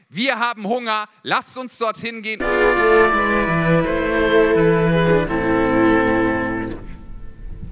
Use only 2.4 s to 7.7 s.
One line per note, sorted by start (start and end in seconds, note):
2.40 2.76 B3
2.40 3.09 F4
2.40 2.78 G#4
2.40 3.83 D5
2.77 3.13 A3
2.77 3.13 A4
3.09 3.48 G#3
3.09 5.05 E4
3.09 4.20 B4
3.48 3.83 E3
3.84 4.55 A3
3.84 4.55 C5
4.20 4.90 A4
4.55 5.26 E3
4.55 5.27 B4
4.90 5.26 G#4
5.11 5.27 D4
5.27 6.71 A2
5.27 6.70 C4
5.27 6.71 E4
5.27 6.71 A4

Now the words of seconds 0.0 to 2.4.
wir haben Hunger, lasst uns dorthin gehen